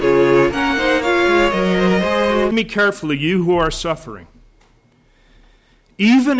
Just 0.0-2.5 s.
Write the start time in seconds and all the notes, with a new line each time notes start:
0.00 C#3 F4 G#4 C#5
0.50 A#3 C#4 A#4 F#5
0.76 D#4 C5
1.01 F4 C#5 F5
1.26 G#3
1.50 F#3 A#4 D#5
1.78 C5
1.88 A#4
1.99 G#3 G#4 C5
2.29 F#4